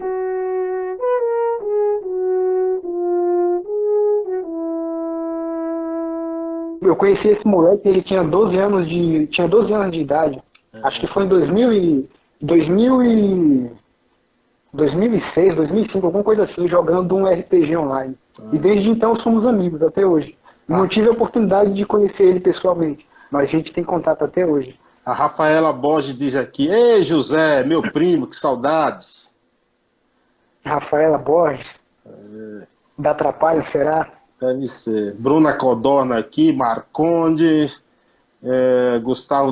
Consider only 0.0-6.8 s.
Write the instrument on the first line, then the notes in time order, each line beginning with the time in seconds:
horn
0.00 F#4
0.99 B4
1.19 A#4
1.60 G#4
2.01 F#4
2.83 F4
3.64 G#4
4.24 F#4
4.43 E4